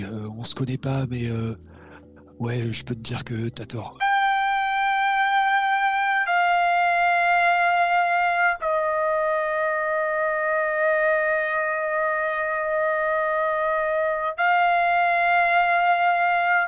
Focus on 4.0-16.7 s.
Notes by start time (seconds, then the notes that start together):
4.00 G5
6.26 F5
8.60 D#5
14.37 F5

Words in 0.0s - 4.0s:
on se connaît pas, mais Ouais, je peux te dire que t'as tort.